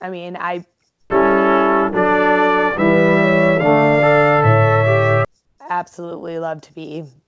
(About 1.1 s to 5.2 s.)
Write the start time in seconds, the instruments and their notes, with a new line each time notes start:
1.10 tuba G3, trombone C#4, horn E4, trumpet A4
1.92 tuba F#3, trombone D4, horn A4, trumpet D5
2.76 tuba E3, trombone G3, horn B4, trumpet E5
3.20 horn C#5
3.59 tuba D3, trombone A3, horn D5, trumpet F5
4.02 trombone A4
4.43 tuba A2, horn C#5, trumpet E5
4.85 trombone G4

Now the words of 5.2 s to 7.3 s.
absolutely love to be